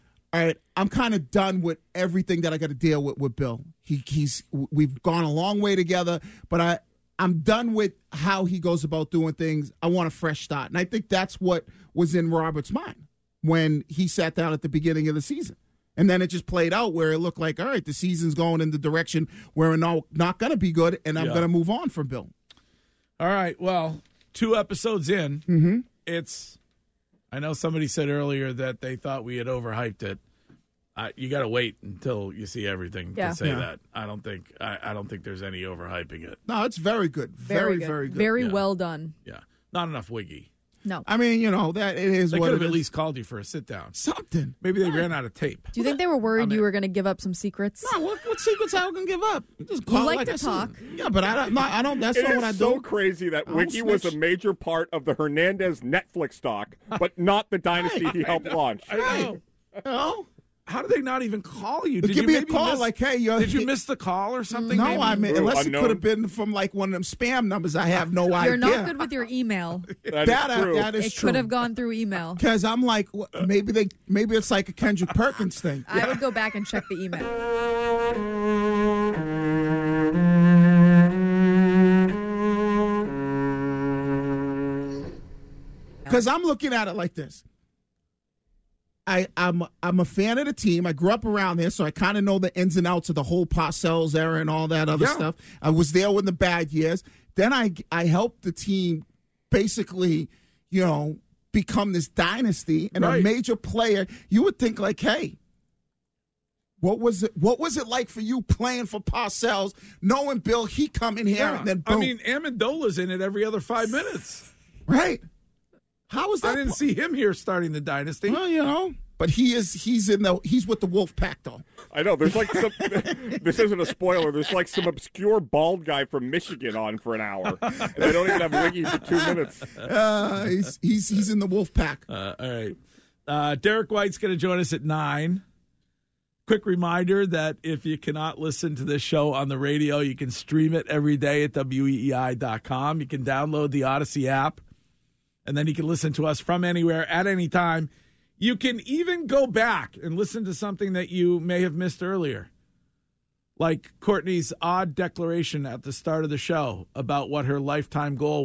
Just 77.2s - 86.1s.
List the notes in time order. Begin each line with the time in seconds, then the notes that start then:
77.20 A#3
78.14 G#3
79.16 D#3
80.13 F3
81.10 F#3
82.10 G#3
83.05 C#3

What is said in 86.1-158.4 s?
Because I'm looking at it like this. I, I'm I'm a fan of the team. I grew up around there, so I kind of know the ins and outs of the whole Parcells era and all that other Yeah. stuff. I was there when the bad years. Then I I helped the team basically, you know, become this dynasty and a major player. You would think like, hey, what was it? What was it like for you playing for Parcells, knowing Bill? He come in here Yeah. and then boom, I mean, Amendola's in it every other five minutes. right? How is that? I didn't po- see him here starting the dynasty. Well, you know, but he is he's in the he's with the Wolf Pack though. I know. There's like some. this isn't a spoiler. There's like some obscure bald guy from Michigan on for an hour. And they don't even have Wiggy for two minutes. Uh, he's he's he's in the Wolf Pack. Uh, all right. Uh, Derrick White's going to join us at nine. Quick reminder that if you cannot listen to this show on the radio, you can stream it every day at weei.com. You can download the Odyssey app, and then you can listen to us from anywhere at any time. You can even go back and listen to something that you may have missed earlier, like Courtney's odd declaration at the start of the show about what her lifetime goal